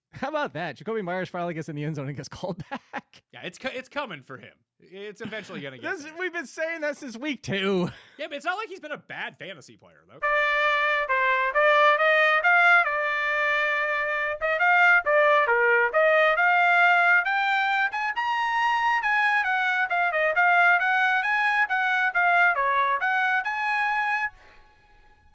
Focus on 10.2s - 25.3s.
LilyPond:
\new Staff \with { instrumentName = "trumpet" } { \time 4/4 \tempo 4 = 136 d''2 c''4 d''4 | dis''4 f''4 d''2~ | d''4. dis''8 f''4 d''4 | ais'4 dis''4 f''2 |
g''4. gis''8 ais''2 | gis''4 fis''4 f''8 dis''8 f''4 | fis''4 gis''4 fis''4 f''4 | cis''4 fis''4 gis''2 | }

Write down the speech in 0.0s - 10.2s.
How about that? Jakobi Meyers finally gets in the end zone and gets called back. Yeah, it's it's coming for him. It's eventually gonna get. This, we've been saying that since week two. Yeah, but it's not like he's been a bad fantasy player though.